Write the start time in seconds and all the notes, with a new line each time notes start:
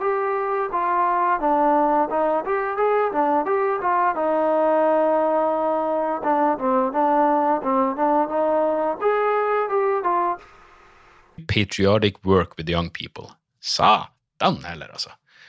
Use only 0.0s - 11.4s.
0.00 G4
0.72 F4
1.39 D4
2.10 D#4
2.45 G4
2.77 G#4
3.12 D4
3.45 G4
3.81 F4
4.15 D#4
6.23 D4
6.58 C4
6.92 D4
7.63 C4
7.96 D4
8.28 D#4
9.01 G#4
9.69 G4
10.03 F4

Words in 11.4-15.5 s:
patriotic work with young people. Satan heller, altså.